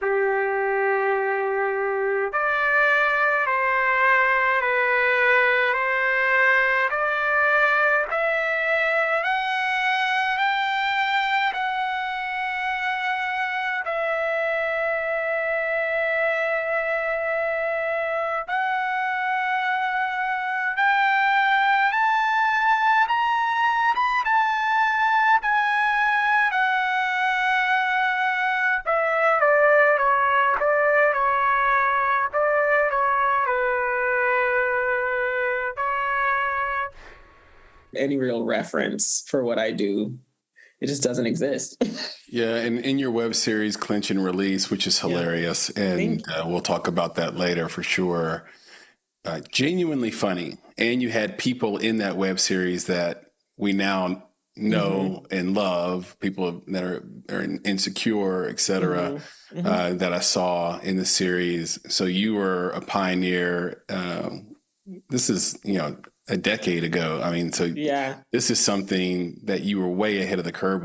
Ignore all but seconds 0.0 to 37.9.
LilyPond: \new Staff \with { instrumentName = "trumpet" } { \time 4/4 \tempo 4 = 52 g'2 d''4 c''4 | b'4 c''4 d''4 e''4 | fis''4 g''4 fis''2 | e''1 |
fis''2 g''4 a''4 | ais''8. b''16 a''4 gis''4 fis''4~ | fis''4 e''8 d''8 cis''8 d''8 cis''4 | d''8 cis''8 b'2 cis''4 | }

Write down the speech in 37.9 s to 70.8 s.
any real reference for what I do. It just doesn't exist. yeah, and in your web series, Clinch and Release, which is hilarious, yeah. and uh, we'll talk about that later for sure. Uh, genuinely funny, and you had people in that web series that we now know mm-hmm. and love people that are, are insecure, et cetera, mm-hmm. Mm-hmm. Uh, that I saw in the series. So you were a pioneer. Um, this is, you know, a decade ago. I mean, so yeah, this is something that you were way ahead of the curve